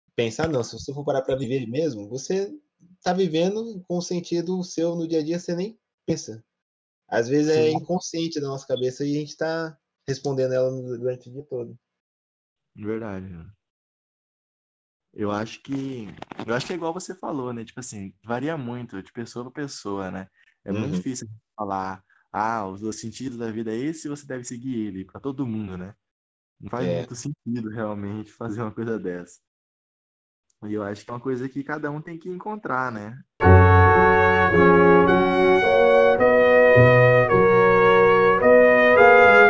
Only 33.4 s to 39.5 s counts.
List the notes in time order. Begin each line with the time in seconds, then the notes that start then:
33.40 F#2 F#4 A4 C#5
33.95 F#3
34.51 F3 C#4 G#4
35.06 F#3 F#4 F#5
35.62 A#3 F#4 C#5
36.18 B3 B4 D#5
36.75 B2
37.27 F#3 A#4 C#5
38.36 B3 B4 D#5
38.95 A#3 G#4 F5
39.24 G#3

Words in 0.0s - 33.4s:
pensar, não, se você for parar para viver mesmo, você tá vivendo com o sentido seu no dia a dia, você nem pensa. Às vezes é Sim. é inconsciente da nossa cabeça e a gente tá respondendo ela durante o dia todo. Verdade. Eu acho que. Eu acho que é igual você falou, né? Tipo assim, varia muito de pessoa para pessoa, né? É muito uhum. difícil falar, ah, o sentido da vida é esse, você deve seguir ele, para todo mundo, né? Não faz é. muito sentido realmente fazer uma coisa dessa. E eu acho que é uma coisa que cada um tem que encontrar, né?